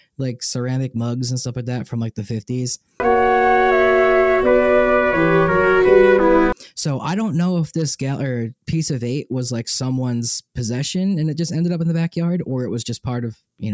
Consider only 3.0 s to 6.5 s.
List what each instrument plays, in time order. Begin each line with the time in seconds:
3.00 tuba A#3, viola F#4, trumpet C#5, flute F#5
3.71 flute E5
4.42 tuba B3, trumpet B4, flute D5
5.11 tuba E3, viola G4, flute C#5
5.47 tuba F#3, viola F#4, trumpet A#4
5.84 tuba G3, trumpet B4, flute B4
6.18 trumpet B3, viola E4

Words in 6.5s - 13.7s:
So I don't know if this gal or piece of eight was like someone's possession and it just ended up in the backyard, or it was just part of you